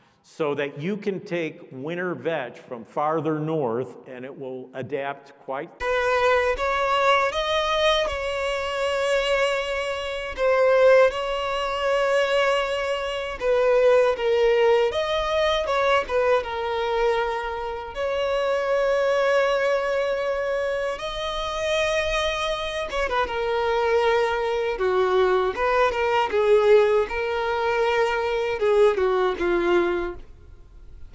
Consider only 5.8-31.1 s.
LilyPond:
\new Staff \with { instrumentName = "violin" } { \time 4/4 \tempo 4 = 79 b'4 cis''4 dis''4 cis''4~ | cis''2 c''4 cis''4~ | cis''2 b'4 ais'4 | dis''4 cis''8 b'8 ais'2 |
cis''1 | dis''2~ dis''8 cis''16 b'16 ais'4~ | ais'4 fis'4 b'8 ais'8 gis'4 | ais'2 gis'8 fis'8 f'4 | }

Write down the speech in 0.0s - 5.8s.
so that you can take winter vetch from farther north and it will adapt quite